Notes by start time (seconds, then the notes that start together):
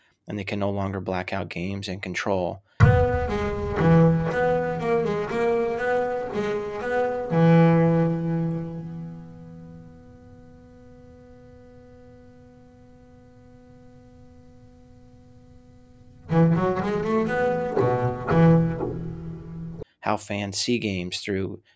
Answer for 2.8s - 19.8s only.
2.80 B3
3.28 G#3
3.79 E3
4.32 B3
4.80 A#3
5.04 G#3
5.30 A#3
5.77 B3
6.34 G#3
6.81 B3
7.30 E3
8.79 B3
16.30 E3
16.55 F#3
16.82 G#3
17.04 A3
17.27 B3
17.79 B2
18.30 E3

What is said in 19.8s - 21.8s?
how fans see games through